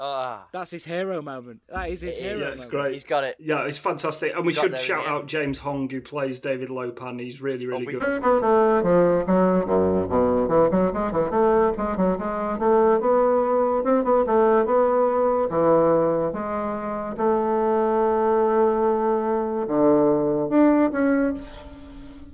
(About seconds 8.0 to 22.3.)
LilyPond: \new Staff \with { instrumentName = "bassoon" } { \time 4/4 \tempo 4 = 144 cis'8 b8 a4 f4 fis4 | fis,4 b,4 e8 fis8 gis8 e8 | a4 gis8 fis8 gis4 a4 | b2 c'8 b8 a4 |
b2 e2 | gis2 a2~ | a1 | d2 d'4 cis'4 | }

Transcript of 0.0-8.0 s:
Ah, That's his hero moment. That is his It hero is. Yeah, moment. it's great. he's got it. Yeah, it's fantastic. And we Got should there in shout the end. out James Hong, who plays David Lo Pan. He's really, Oh, really we good.